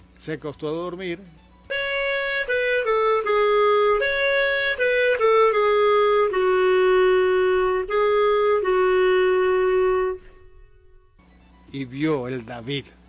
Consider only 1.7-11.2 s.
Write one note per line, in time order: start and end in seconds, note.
1.70 2.47 C#5
2.48 2.85 B4
2.85 3.23 A4
3.24 4.00 G#4
4.00 4.77 C#5
4.78 5.17 B4
5.19 5.53 A4
5.53 6.29 G#4
6.31 7.85 F#4
7.88 8.62 G#4
8.62 10.16 F#4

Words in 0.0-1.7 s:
se acostó a dormir